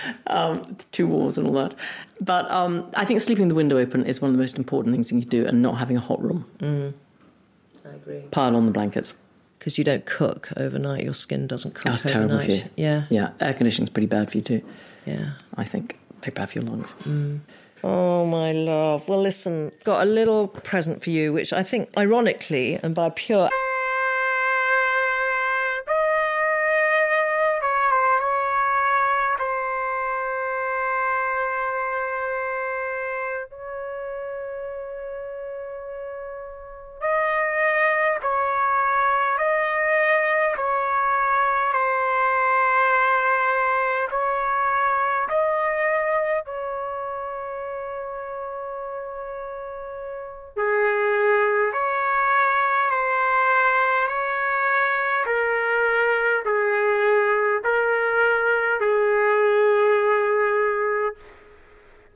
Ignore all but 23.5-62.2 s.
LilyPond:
\new Staff \with { instrumentName = "trumpet" } { \time 4/4 \tempo 4 = 51 c''2 dis''4. cis''16 c''16 | cis''4 c''2.~ | c''8 cis''2. dis''8~ | dis''8 cis''4 dis''4 cis''4 c''8~ |
c''4. cis''4 dis''4 cis''8~ | cis''2. gis'4 | cis''4 c''4 cis''4 ais'4 | gis'4 ais'4 gis'2 | }